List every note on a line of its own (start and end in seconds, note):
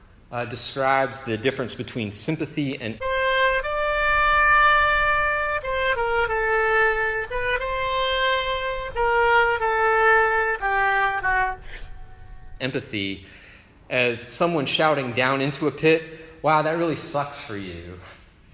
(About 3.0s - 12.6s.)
3.00 3.63 C5
3.63 5.60 D5
5.63 5.96 C5
5.96 6.28 A#4
6.28 7.26 A4
7.30 7.59 B4
7.59 8.91 C5
8.95 9.59 A#4
9.59 10.58 A4
10.59 11.22 G4
11.22 11.55 F#4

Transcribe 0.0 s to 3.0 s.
uh, describes the difference between sympathy and